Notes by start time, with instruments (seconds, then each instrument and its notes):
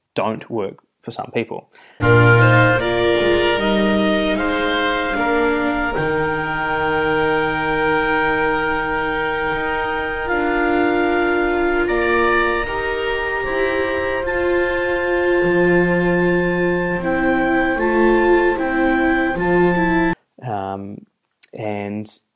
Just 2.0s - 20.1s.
2.00 double bass A#2, viola D4, oboe F4, clarinet A#4
2.35 viola D#4, clarinet C5
2.76 double bass A#3, viola F4, oboe A#4, clarinet D5
3.20 double bass G#3
3.57 double bass G3, viola D#4, clarinet D#5
4.35 double bass G#3, oboe C5, clarinet F5
5.13 double bass A#3, viola D4, oboe A#4
5.94 double bass D#3, viola D#4, clarinet G5
9.52 double bass D#4
10.26 double bass D4, viola F4, clarinet F5
11.86 double bass A#3, oboe D5, clarinet A#5
12.65 double bass D#4, viola G4, oboe A#4
13.43 double bass E4, oboe C5
14.23 double bass F4, viola F4, clarinet A5
15.42 double bass F3
16.97 double bass C4, viola E4
17.03 clarinet G5
17.76 double bass A3, viola F4, clarinet A5
18.55 double bass C4, viola E4, clarinet G5
19.35 double bass F3, viola F4, clarinet A5
19.76 viola E4